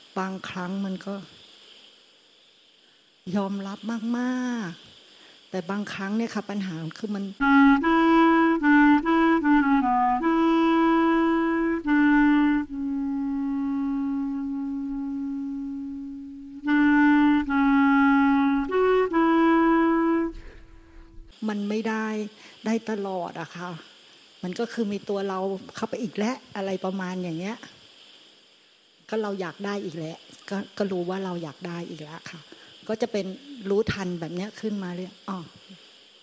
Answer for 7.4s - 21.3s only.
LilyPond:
\new Staff \with { instrumentName = "clarinet" } { \time 4/4 \tempo 4 = 149 cis'4 e'2 d'4 | e'4 d'8 cis'8 b4 e'4~ | e'2. d'4~ | d'4 cis'2.~ |
cis'1~ | cis'2. d'4~ | d'4 cis'2. | fis'4 e'2. | }